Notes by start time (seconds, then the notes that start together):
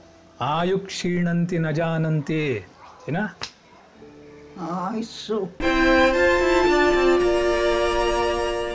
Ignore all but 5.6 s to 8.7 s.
5.60 C4 E4 C5 G5
6.12 F4 A5
6.40 E4
6.67 D4 D5
6.94 C4
7.19 A#3 A#5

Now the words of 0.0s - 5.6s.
ಆಯು ಕ್ಷೀಣಂತಿ ನಜಾನಂತಿ ಏನ? ಆಯಸ್ಸು.